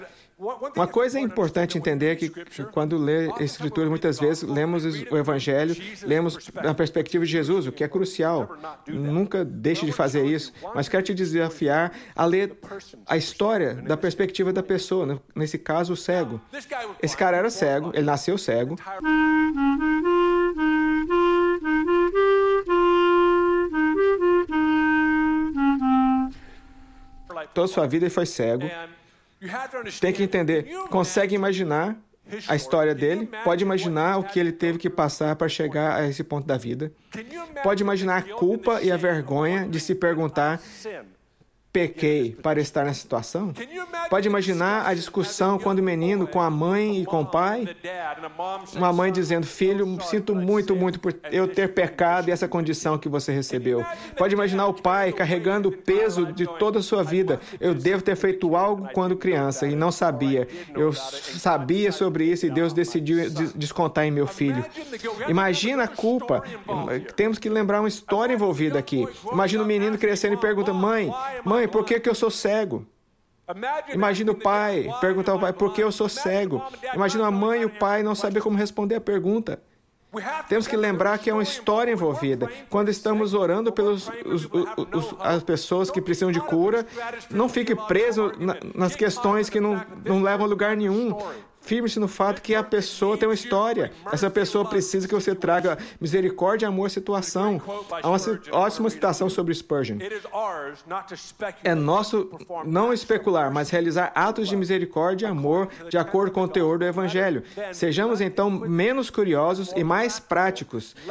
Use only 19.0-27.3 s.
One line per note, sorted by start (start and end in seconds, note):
19.00 19.52 D#4
19.52 19.77 C#4
19.77 20.01 D#4
20.01 20.53 F4
20.53 21.06 D#4
21.07 21.59 F4
21.61 21.84 D#4
21.84 22.10 F4
22.11 22.63 G4
22.66 23.69 F4
23.69 23.94 D#4
23.94 24.17 G4
24.17 24.44 F4
24.49 25.52 D#4
25.52 25.77 C#4
25.77 26.29 C4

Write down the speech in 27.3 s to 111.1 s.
toda a sua vida ele foi cego. Tem que entender, consegue imaginar a história dele, pode imaginar o que ele teve que passar para chegar a esse ponto da vida. Pode imaginar a culpa e a vergonha de se perguntar pequei para estar nessa situação? Pode imaginar a discussão quando o menino com a mãe e com o pai? Uma mãe dizendo: Filho, sinto muito, muito por eu ter pecado e essa condição que você recebeu. Pode imaginar o pai carregando o peso de toda a sua vida. Eu devo ter feito algo quando criança e não sabia. Eu sabia sobre isso e Deus decidiu descontar em meu filho. Imagina a culpa. Temos que lembrar uma história envolvida aqui. Imagina o menino crescendo e pergunta: Mãe, mãe, Mãe, por que, que eu sou cego? Imagina o pai perguntar ao pai por que eu sou cego. Imagina a mãe e o pai não saber como responder a pergunta. Temos que lembrar que é uma história envolvida. Quando estamos orando pelas as pessoas que precisam de cura, não fique preso na, nas questões que não, não levam a lugar nenhum. Firme-se no fato que a pessoa tem uma história. Essa pessoa precisa que você traga misericórdia, amor à situação. Há uma ótima citação sobre Spurgeon. É nosso não especular, mas realizar atos de misericórdia e amor de acordo com o teor do Evangelho. Sejamos então menos curiosos e mais práticos,